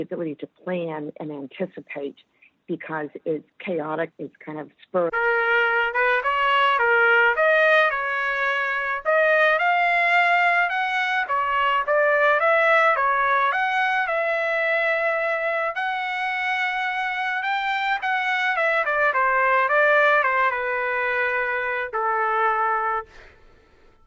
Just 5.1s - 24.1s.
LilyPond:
\new Staff \with { instrumentName = "trumpet" } { \time 4/4 \tempo 4 = 107 ais'4. b'8 cis''4 ais'4 | dis''4 cis''2 dis''4 | f''2 fis''4 cis''4 | d''4 e''4 cis''4 fis''4 |
e''2. fis''4~ | fis''2 g''4 fis''4 | e''8 d''8 c''4 d''4 c''8 b'8~ | b'2 a'2 | }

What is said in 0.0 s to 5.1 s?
ability to plan and anticipate because it's chaotic, it's kind of spur